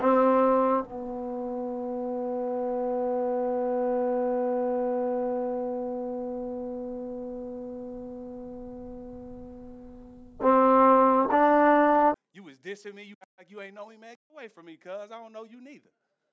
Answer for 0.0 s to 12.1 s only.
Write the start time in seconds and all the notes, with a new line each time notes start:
0.00 C4
0.83 B3
10.42 C4
11.31 D4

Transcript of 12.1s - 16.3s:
you was dissing me. You like you ain't know me, man. Get away from me, cuz I don't know you neither.